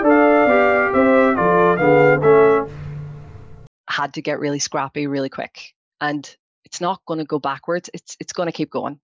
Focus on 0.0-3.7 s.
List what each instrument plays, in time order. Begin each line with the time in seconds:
0.00 tuba D4, trombone A4, horn D5
0.08 trumpet F5
0.45 tuba B3, trombone G4
0.92 tuba C4, horn C5, trumpet E5
1.35 tuba F3, trombone F4, horn A4, trumpet D5
1.76 tuba D3, trombone B3, horn G#4, trumpet F5
2.20 tuba A3, trombone C#4, horn A4, trumpet E5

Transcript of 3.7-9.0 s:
had to get really scrappy really quick. And it's not going to go backwards. It's it's going to keep going.